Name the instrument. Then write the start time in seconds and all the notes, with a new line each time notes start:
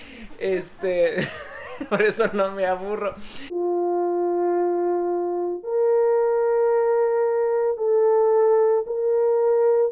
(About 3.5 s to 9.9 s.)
horn
3.50 F4
5.63 A#4
7.77 A4
8.86 A#4